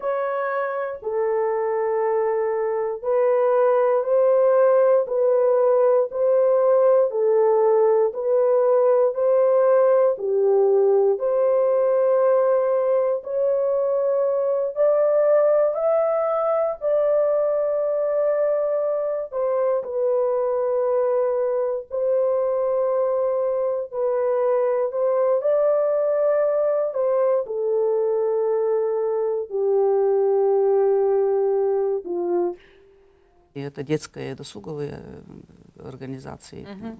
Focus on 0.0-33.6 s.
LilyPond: \new Staff \with { instrumentName = "horn" } { \time 4/4 \tempo 4 = 59 cis''4 a'2 b'4 | c''4 b'4 c''4 a'4 | b'4 c''4 g'4 c''4~ | c''4 cis''4. d''4 e''8~ |
e''8 d''2~ d''8 c''8 b'8~ | b'4. c''2 b'8~ | b'8 c''8 d''4. c''8 a'4~ | a'4 g'2~ g'8 f'8 | }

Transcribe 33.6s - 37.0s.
Это детская и досуговые э, организации угу.